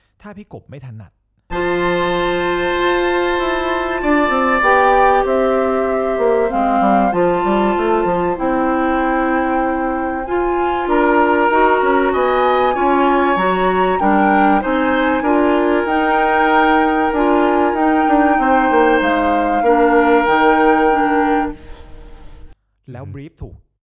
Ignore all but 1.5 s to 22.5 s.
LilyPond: <<
  \new Staff \with { instrumentName = "flute" } { \time 4/4 \tempo 4 = 96 a''1~ | a''4 g''4 e''2 | f''4 a''2 g''4~ | g''2 gis''4 ais''4~ |
ais''4 gis''2 ais''4 | g''4 gis''2 g''4~ | g''4 gis''4 g''2 | f''2 g''2 | }
  \new Staff \with { instrumentName = "oboe" } { \time 4/4 c''1 | d''2 c''2~ | c''1~ | c''2. ais'4~ |
ais'4 dis''4 cis''2 | ais'4 c''4 ais'2~ | ais'2. c''4~ | c''4 ais'2. | }
  \new Staff \with { instrumentName = "clarinet" } { \time 4/4 f'1~ | f'4 g'2. | c'4 f'2 e'4~ | e'2 f'2 |
fis'2 f'4 fis'4 | d'4 dis'4 f'4 dis'4~ | dis'4 f'4 dis'2~ | dis'4 d'4 dis'4 d'4 | }
  \new Staff \with { instrumentName = "bassoon" } { \time 4/4 f2 f'4 e'4 | d'8 c'8 b4 c'4. ais8 | gis8 g8 f8 g8 a8 f8 c'4~ | c'2 f'4 d'4 |
dis'8 cis'8 b4 cis'4 fis4 | g4 c'4 d'4 dis'4~ | dis'4 d'4 dis'8 d'8 c'8 ais8 | gis4 ais4 dis2 | }
>>